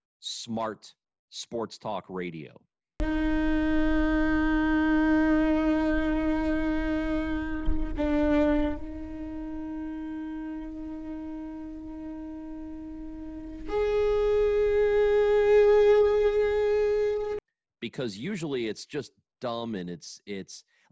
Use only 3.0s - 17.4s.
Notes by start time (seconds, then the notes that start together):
3.00 D#4
7.97 D4
8.76 D#4
13.68 G#4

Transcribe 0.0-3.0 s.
smart sports talk radio